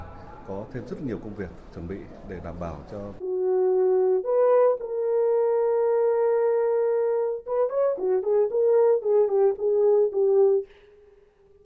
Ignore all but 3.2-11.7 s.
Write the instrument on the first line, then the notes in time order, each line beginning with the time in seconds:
horn
3.20 F#4
4.24 B4
4.80 A#4
7.46 B4
7.69 C#5
7.97 F#4
8.22 G#4
8.50 A#4
9.02 G#4
9.28 G4
9.58 G#4
10.12 G4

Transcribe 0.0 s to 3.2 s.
có thêm rất nhiều công việc chuẩn bị để đảm bảo cho